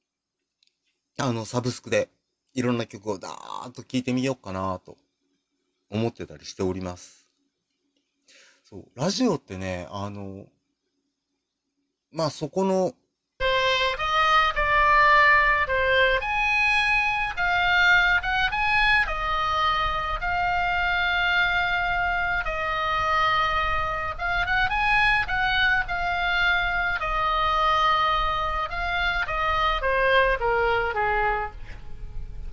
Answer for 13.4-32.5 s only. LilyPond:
\new Staff \with { instrumentName = "oboe" } { \time 4/4 \tempo 4 = 106 c''4 dis''4 d''2 | c''4 gis''2 f''4~ | f''8 fis''8 gis''4 dis''2 | f''1 |
dis''2. f''8 fis''8 | gis''4 fis''4 f''2 | dis''2. f''4 | dis''4 c''4 ais'4 gis'4 | }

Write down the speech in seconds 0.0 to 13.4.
あの、サブスクでいろんな曲をダーッと聴いてみようかなと思ってたりしております。そう、ラジオってね、あの、まあそこの、